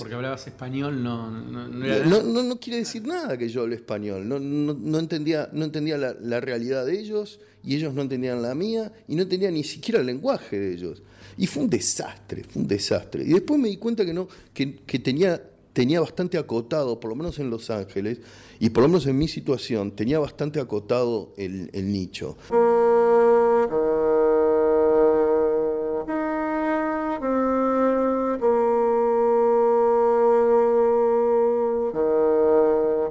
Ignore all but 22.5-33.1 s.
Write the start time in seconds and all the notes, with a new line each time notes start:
22.50 A#3
23.69 D#3
26.07 D#4
27.20 C4
28.40 A#3
31.92 D#3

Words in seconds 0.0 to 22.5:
Porque hablabas español, no, no, no era No, no, no quiere decir nada que yo hable español. No, no, no entendía, no entendía la, la realidad de ellos y ellos no entendían la mía y no entendía ni siquiera el lenguaje de ellos. Y fue un desastre, fue un desastre. Y después me di cuenta que no, que, que tenía, tenía bastante acotado, por lo menos en Los Ángeles, y por lo menos en mi situación, tenía bastante acotado el, nicho.